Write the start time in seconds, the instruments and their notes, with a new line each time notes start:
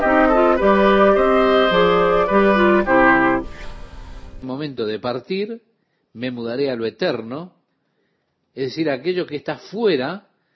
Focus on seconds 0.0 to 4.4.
0.00 bassoon C4, clarinet D#4, oboe G4, flute D#5
0.28 clarinet F4, oboe A4
0.55 bassoon G3, clarinet G4, oboe B4, flute D5
1.15 bassoon C4, oboe C5, flute D#5
1.70 bassoon F3, clarinet G#4, flute D5
2.26 bassoon G3, clarinet G4, oboe B4
2.55 clarinet F4
2.85 bassoon C3, clarinet E4, oboe G4, flute C5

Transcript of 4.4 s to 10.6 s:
momento de partir, me mudaré a lo eterno, es decir, aquello que está fuera